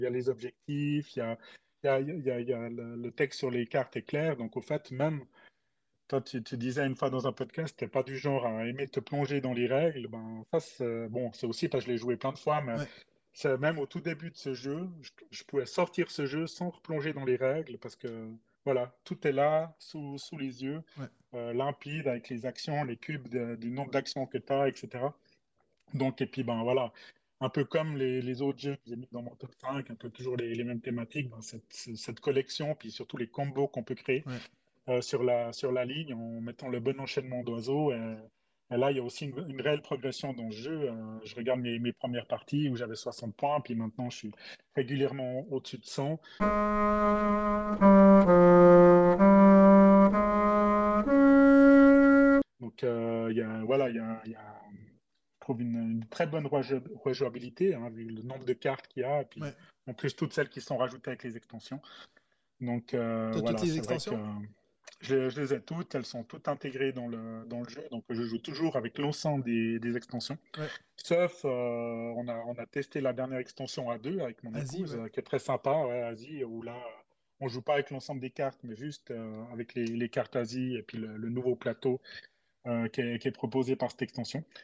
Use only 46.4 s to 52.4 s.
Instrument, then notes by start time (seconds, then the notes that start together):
bassoon
46.40 G#3
47.80 G3
48.25 F3
49.17 G3
50.11 G#3
51.04 C#4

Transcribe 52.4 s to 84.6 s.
Donc, euh, il y a, voilà, il y a, il y a, je trouve une, une très bonne rejou- rejouabilité, hein, vu le nombre de cartes qu'il y a, et puis Ouais. en plus toutes celles qui sont rajoutées avec les extensions. Donc, euh, toutes voilà, les que? Je, je les ai toutes, elles sont toutes intégrées dans le, dans le jeu, donc je joue toujours avec l'ensemble des, des extensions. Ouais. Sauf, euh, on a, on a testé la dernière extension à deux avec mon Asie, épouse, ouais. euh, qui est très sympa, ouais, Asie, où là, on joue pas avec l'ensemble des cartes, mais juste euh, avec les, les cartes Asie et puis le, le nouveau plateau euh, qui est, qui est proposé par cette extension.